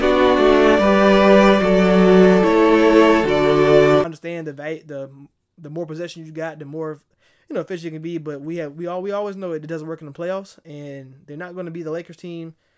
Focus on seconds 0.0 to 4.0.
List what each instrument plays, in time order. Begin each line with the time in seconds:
0.00 cello B3, viola D4, violin F#4 D5
0.38 cello A3
0.78 cello G3, viola G4, violin B4
1.59 cello F#3, viola F#4, violin A4
2.42 cello A3, viola E4, violin C#5
3.23 cello D3, viola F#4, violin D5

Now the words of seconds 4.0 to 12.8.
understand the va- the the more possession you got, the more you know efficient you can be. But we have we all we always know it doesn't work in the playoffs, and they're not going to be the Lakers team.